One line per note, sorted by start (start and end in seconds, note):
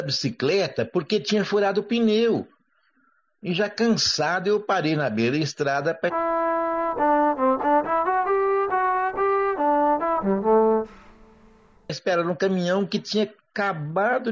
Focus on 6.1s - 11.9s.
6.10 6.96 E4
6.98 7.36 D4
7.36 7.58 C4
7.62 7.84 D4
7.84 8.05 E4
8.05 8.25 F#4
8.25 8.69 G4
8.70 9.14 F#4
9.16 9.56 G4
9.56 9.99 D4
9.99 10.21 E4
10.22 10.42 G3
10.42 10.85 A3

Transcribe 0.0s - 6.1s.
bicicleta porque tinha furado o pneu. E já cansado, eu parei na beira da estrada para